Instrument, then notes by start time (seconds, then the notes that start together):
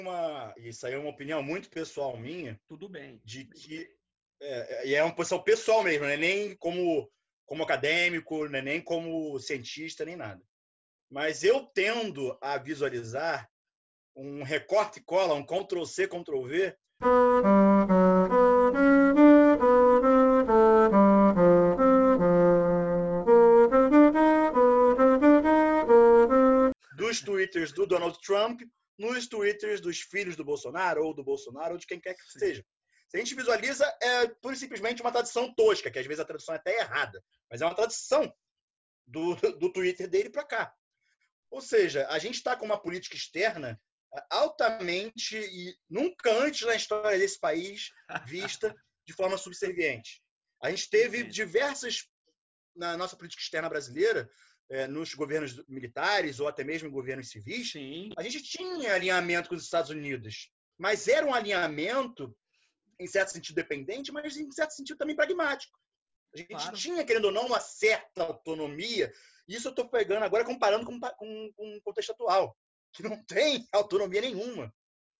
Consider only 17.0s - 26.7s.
bassoon
17.02 B3
17.42 G3
17.88 F#3
18.28 B3
18.72 C#4
19.14 D4
19.59 B3
20.01 C4
20.46 A3
20.90 G3
21.34 F3
21.76 C4
22.17 F3
23.25 A#3
23.70 C4
23.90 D4
24.13 D#4
24.52 B3
24.96 C4
25.20 D4
25.42 D#4
25.87 A#3
26.28 C4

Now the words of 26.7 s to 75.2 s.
dos twitters do Donald Trump nos twitters dos filhos do Bolsonaro, ou do Bolsonaro, ou de quem quer que Sim. seja. Se a gente visualiza, é pura e simplesmente uma tradução tosca, que às vezes a tradução é até errada, mas é uma tradução do, do Twitter dele para cá. Ou seja, a gente está com uma política externa altamente e nunca antes na história desse país vista de forma subserviente. A gente teve diversas, na nossa política externa brasileira, é, nos governos militares ou até mesmo em governos civis, Sim. a gente tinha alinhamento com os Estados Unidos, mas era um alinhamento, em certo sentido, dependente, mas em certo sentido também pragmático. A gente claro. tinha, querendo ou não, uma certa autonomia. Isso eu estou pegando agora comparando com, com, com o contexto atual, que não tem autonomia nenhuma,